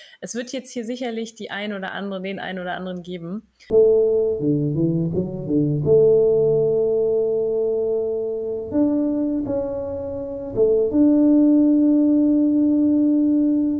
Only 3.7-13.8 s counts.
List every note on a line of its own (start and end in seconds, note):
3.70 4.39 A3
4.39 4.74 D3
4.74 5.10 E3
5.14 5.46 F#3
5.46 5.82 D3
5.84 8.71 A3
8.71 9.43 D4
9.45 10.54 C#4
10.55 10.91 A3
10.91 13.80 D4